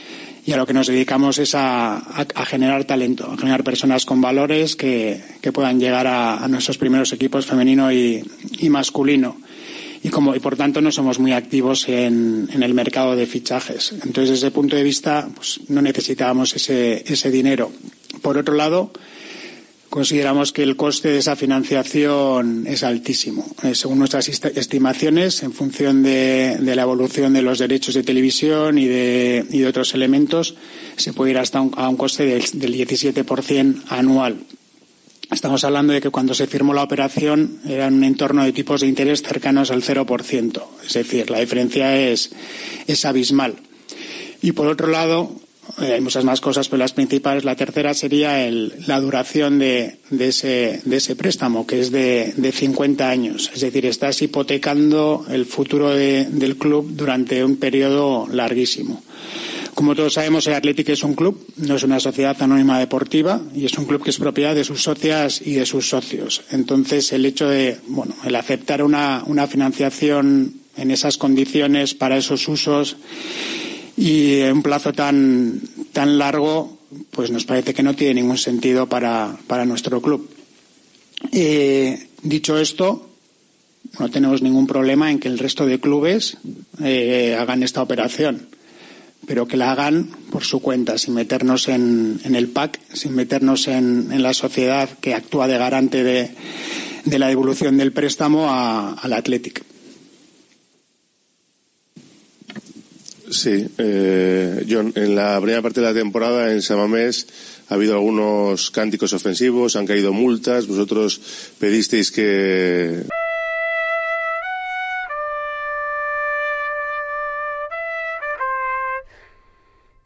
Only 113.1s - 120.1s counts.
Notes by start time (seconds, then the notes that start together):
113.10 E5
114.42 F#5
115.08 D5
117.70 E5
118.20 D5
118.39 C5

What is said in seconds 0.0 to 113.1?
y a lo que nos dedicamos es a, a, generar talento, a generar personas con valores que, que puedan llegar a, a, nuestros primeros equipos femenino y, y masculino y como y por tanto no somos muy activos en, el mercado de fichajes. Entonces, desde ese punto de vista, pues, no necesitábamos ese, dinero. Por otro lado, consideramos que el coste de esa financiación es altísimo. Eh, según nuestras estimaciones, en función de, de, la evolución de los derechos de televisión y de, y de otros elementos, se puede ir hasta un, a un coste del, del 17% anual. Estamos hablando de que cuando se firmó la operación era un entorno de tipos de interés cercanos al 0%. Es decir, la diferencia es, es abismal. Y por otro lado, eh, hay muchas más cosas, pero las principales, la tercera sería el, la duración de, ese, de ese préstamo, que es de, de 50 años. Es decir, estás hipotecando el futuro de, del club durante un periodo larguísimo. Como todos sabemos, el Athletic es un club, no es una sociedad anónima deportiva y es un club que es propiedad de sus socias y de sus socios. Entonces, el hecho de, bueno, el aceptar una, una financiación en esas condiciones para esos usos y en un plazo tan, tan largo, pues nos parece que no tiene ningún sentido para, para nuestro club. Eh, dicho esto, no tenemos ningún problema en que el resto de clubes eh, hagan esta operación pero que la hagan por su cuenta, sin meternos en, en el PAC, sin meternos en, en, la sociedad que actúa de garante de, de la devolución del préstamo al Athletic. Sí, eh, John, en la primera parte de la temporada en Samamés ha habido algunos cánticos ofensivos, han caído multas, vosotros pedisteis que,